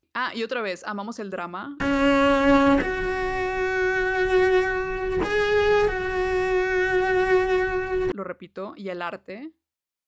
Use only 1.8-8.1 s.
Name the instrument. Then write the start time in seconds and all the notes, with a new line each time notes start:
cello
1.80 C#4
2.81 F#4
5.23 G#4
5.88 F#4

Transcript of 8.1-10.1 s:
lo repito, y el arte